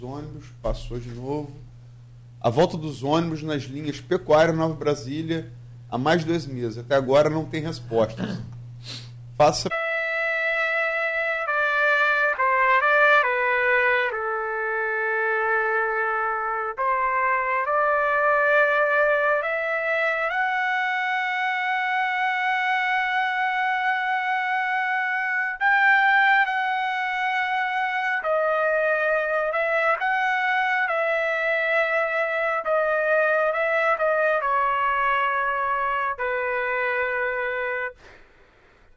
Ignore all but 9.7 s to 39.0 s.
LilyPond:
\new Staff \with { instrumentName = "trumpet" } { \time 4/4 \tempo 4 = 68 e''2 d''4 c''8 d''8 | b'4 a'2. | c''4 d''2 e''4 | fis''1~ |
fis''2 g''4 fis''4~ | fis''4 dis''4. e''8 fis''4 | e''2 dis''4 e''8 dis''8 | cis''2 b'2 | }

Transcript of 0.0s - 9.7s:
ônibus, passou de novo, a volta dos ônibus nas linhas Pecuária Nova Brasília há mais de dois meses. Até agora não tem respostas. Faça essa